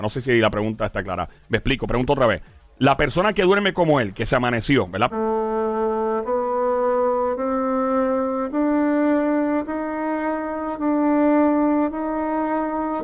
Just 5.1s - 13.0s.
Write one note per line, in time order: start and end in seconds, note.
5.10 6.23 A3
6.24 7.36 B3
7.36 8.49 C4
8.51 9.64 D4
9.66 10.79 D#4
10.79 11.91 D4
11.91 13.03 D#4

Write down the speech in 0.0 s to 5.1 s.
No sé si la pregunta está clara. Me explico, pregunto otra vez. La persona que duerme como él, que se amaneció, ¿verdad?